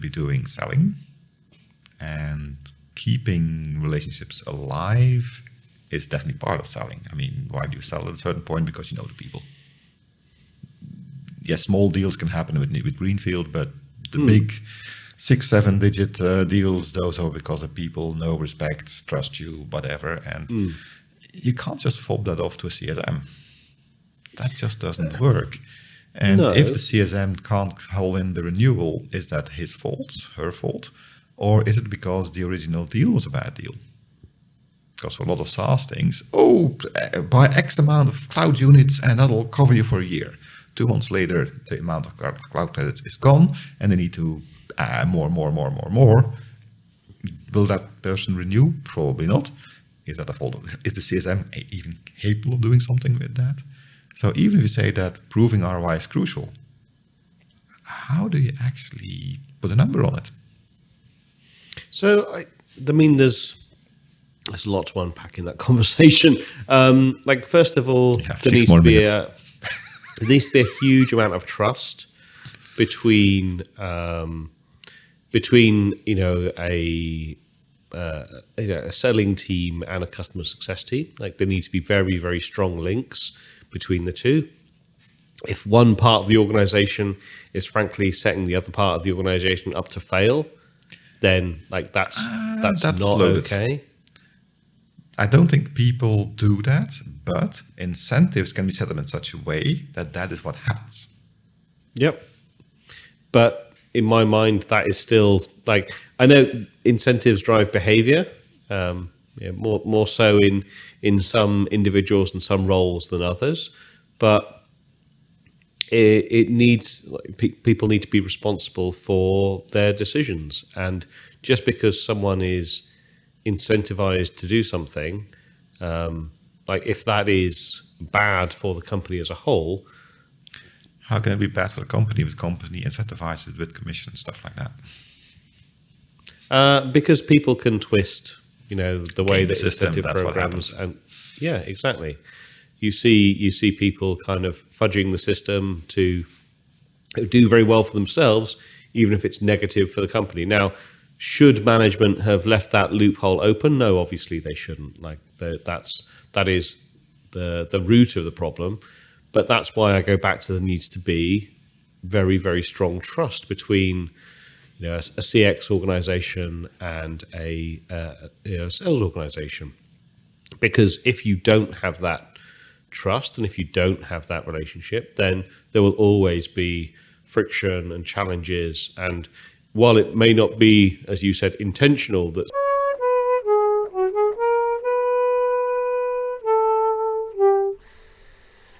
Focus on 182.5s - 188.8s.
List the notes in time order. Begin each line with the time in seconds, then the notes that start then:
182.50 C#5
182.98 B4
183.42 G#4
183.90 F#4
184.11 G#4
184.35 A#4
184.81 B4
186.41 A4
187.32 G4